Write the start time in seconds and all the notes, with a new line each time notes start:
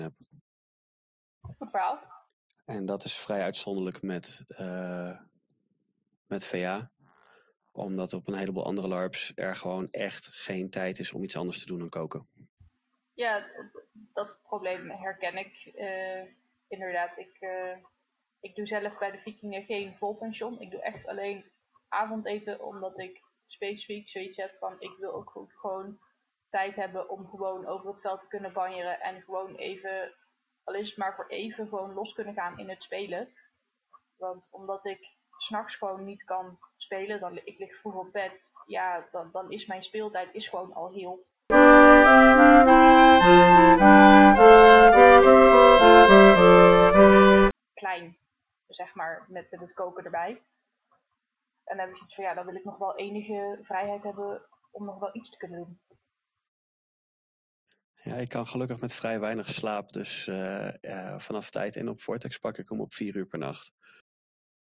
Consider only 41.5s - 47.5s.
41.50 B3 D4 G4 D5
42.05 C4 E5
42.35 D4 F5
42.64 E4 C5 G5
43.19 F3 F4 A5
43.52 E4
43.76 G3 D4 B4 G5
44.34 A3 A4 C5 F5
44.91 B3 G4 D5
45.21 C4 C5 E5
45.50 B3
45.78 A3 F4 F5
46.06 G3 G4 E5
46.35 F3 A4 D5
46.93 G3 G4 B4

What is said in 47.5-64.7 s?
klein, zeg maar, met, met het koken erbij. En dan heb ik zoiets van, ja, dan wil ik nog wel enige vrijheid hebben om nog wel iets te kunnen doen. Ja, ik kan gelukkig met vrij weinig slaap, dus uh, uh, vanaf tijd in op Vortex pak ik hem op vier uur per nacht.